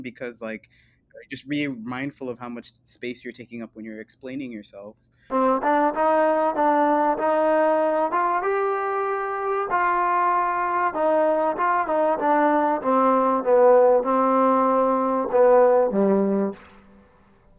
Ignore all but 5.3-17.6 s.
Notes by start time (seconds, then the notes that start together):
5.30 C4
5.62 D4
5.94 D#4
6.55 D4
7.18 D#4
8.11 F4
8.42 G4
9.70 F4
10.94 D#4
11.56 F4
11.87 D#4
12.18 D4
12.81 C4
13.43 B3
14.03 C4
15.31 B3
15.90 G3